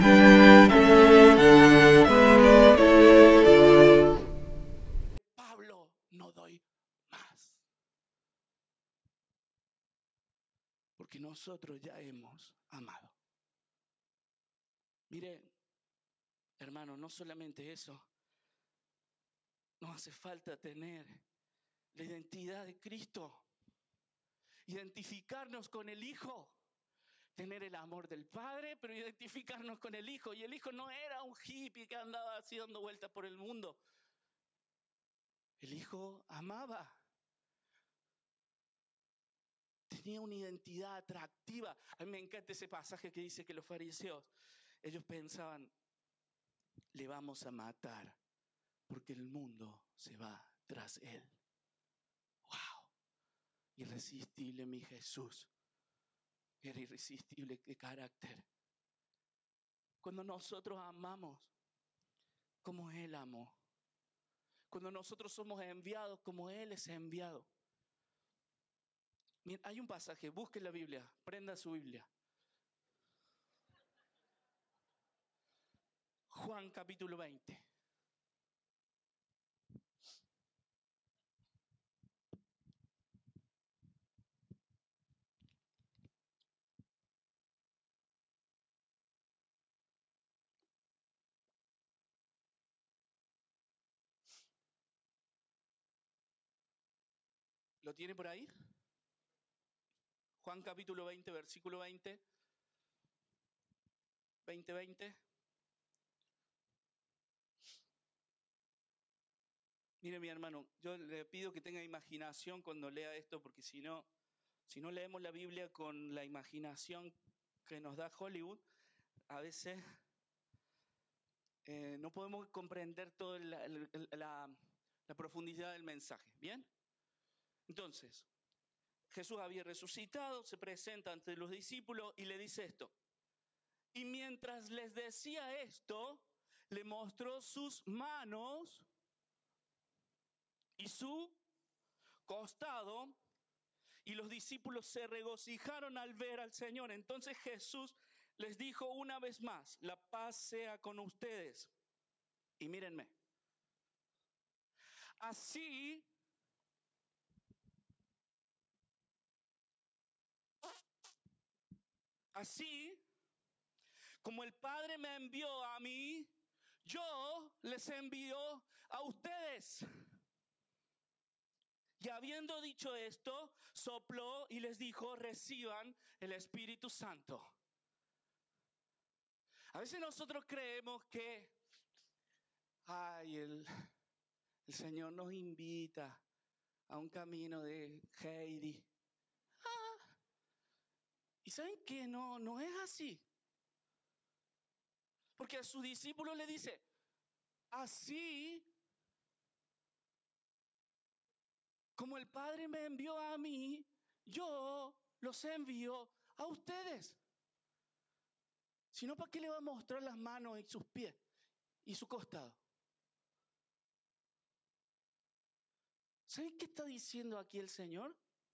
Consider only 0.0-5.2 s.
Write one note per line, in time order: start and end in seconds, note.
0.00 0.70 G3
0.00 0.69 D4
0.00 0.69 B4
0.00 0.68 G5
0.68 1.37 A3
0.68 1.38 C#4
0.68 2.07 A4
0.68 1.36 E5
1.36 2.06 D3
1.36 2.08 D4
1.36 2.04 F#5
2.04 2.73 G#3
2.04 2.77 B3
2.04 2.77 B4
2.04 2.38 E5
2.43 2.76 D5
2.73 3.42 A3
2.73 3.46 E4
2.73 3.44 C#5
2.79 4.17 A4
3.44 4.15 D3
3.44 4.15 F4
3.44 4.13 D5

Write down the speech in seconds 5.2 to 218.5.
Pablo, no doy más. porque nosotros ya hemos amado. Mire, hermano, no solamente eso, nos hace falta tener la identidad de Cristo, identificarnos con el Hijo, tener el amor del Padre, pero identificarnos con el Hijo. Y el Hijo no era un hippie que andaba así dando vueltas por el mundo. El Hijo amaba tenía una identidad atractiva. A mí me encanta ese pasaje que dice que los fariseos, ellos pensaban, le vamos a matar porque el mundo se va tras él. ¡Wow! Irresistible mi Jesús. Era irresistible de carácter. Cuando nosotros amamos como Él amó. Cuando nosotros somos enviados como Él es enviado. Hay un pasaje, busque la Biblia, prenda su Biblia. Juan capítulo 20. ¿Lo tiene por ahí? Juan capítulo 20, versículo 20. 20, 20. Mire mi hermano, yo le pido que tenga imaginación cuando lea esto, porque si no, si no leemos la Biblia con la imaginación que nos da Hollywood, a veces eh, no podemos comprender toda la, la- profundidad del mensaje. ¿Bien? Entonces, Jesús había resucitado, se presenta ante los discípulos y le dice esto. Y mientras les decía esto, le mostró sus manos y su costado, y los discípulos se regocijaron al ver al Señor. Entonces Jesús les dijo una vez más, la paz sea con ustedes. Y mírenme, así Así como el Padre me envió a mí, yo les envío a ustedes. Y habiendo dicho esto, sopló y les dijo, reciban el Espíritu Santo. A veces nosotros creemos que, ay, el, el Señor nos invita a un camino de Heidi. Y saben que no, no es así. Porque a sus discípulos le dice, así como el Padre me envió a mí, yo los envío a ustedes. Si no, ¿para qué le va a mostrar las manos y sus pies y su costado? ¿Saben qué está diciendo aquí el Señor?